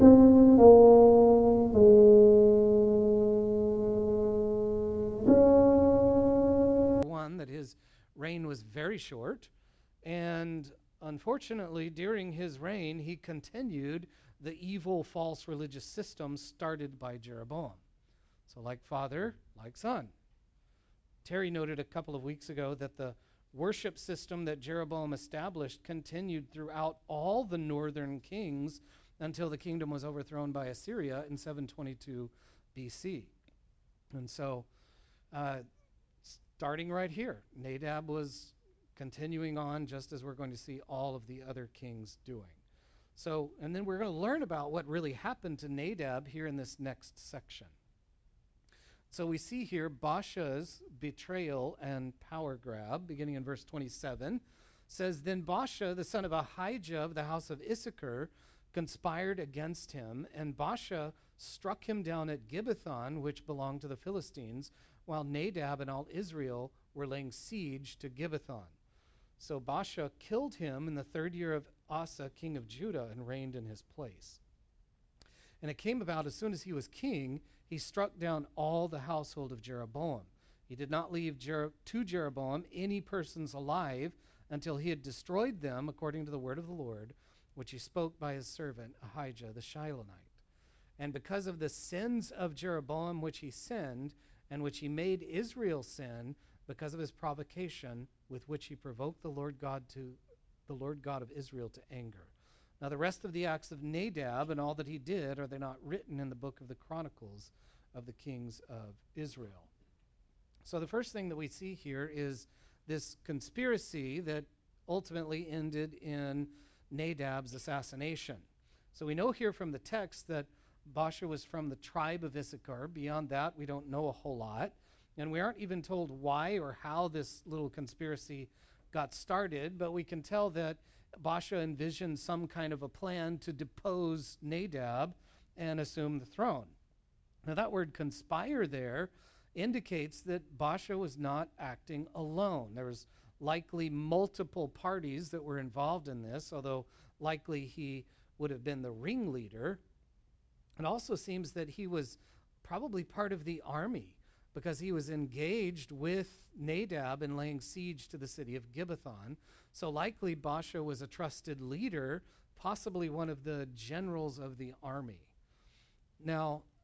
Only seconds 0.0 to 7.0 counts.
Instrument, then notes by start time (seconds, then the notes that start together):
tuba
0.00 C4
0.57 A#3
1.73 G#3
5.27 C#4